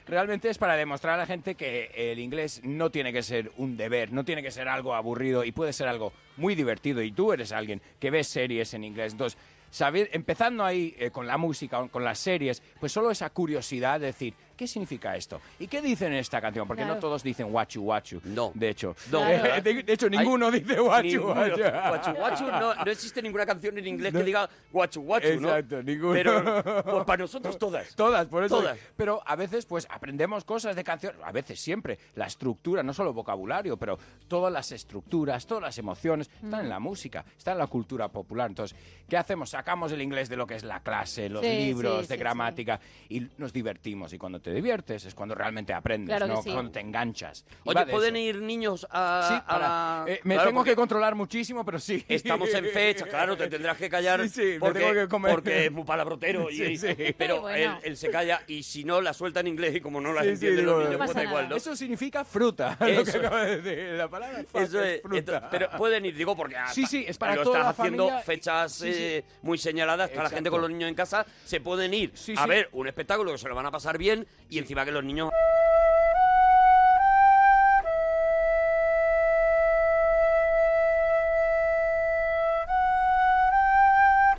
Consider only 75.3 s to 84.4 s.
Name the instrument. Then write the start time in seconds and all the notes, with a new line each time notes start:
flute
75.30 E5
76.13 F#5
76.98 G5
77.83 E5
82.67 F#5
83.50 G5